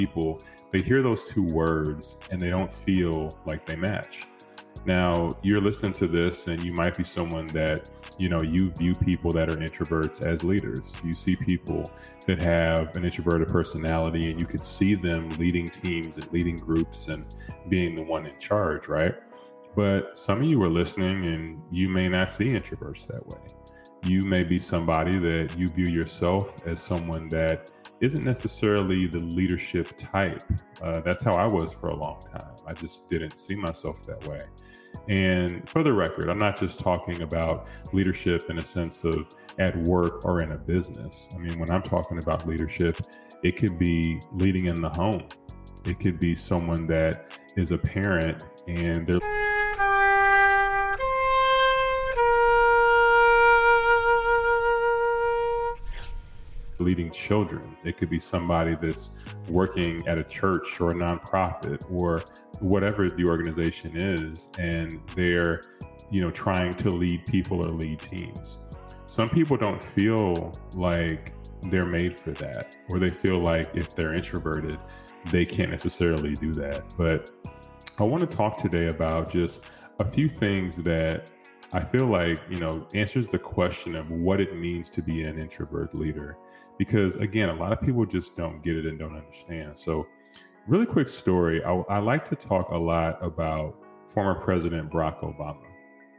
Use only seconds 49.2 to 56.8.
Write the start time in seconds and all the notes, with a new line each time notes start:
49.20 G#4
49.77 G4
50.98 C5
52.16 A#4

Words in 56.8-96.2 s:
leading children. It could be somebody that's working at a church or a nonprofit or whatever the organization is, and they're, you know, trying to lead people or lead teams. Some people don't feel like they're made for that, or they feel like if they're introverted, they can't necessarily do that. But I want to talk today about just a few things that I feel like, you know, answers the question of what it means to be an introvert leader. Because again, a lot of people just don't get it and don't understand. So, really quick story I, I like to talk a lot about former President Barack Obama.